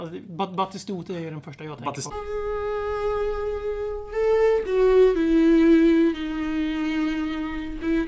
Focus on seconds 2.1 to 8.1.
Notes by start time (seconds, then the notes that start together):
2.10 G#4
4.12 A4
4.66 F#4
5.15 E4
6.14 D#4
7.81 E4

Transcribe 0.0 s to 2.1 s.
Alltså, Bat- är ju den första jag tänker på.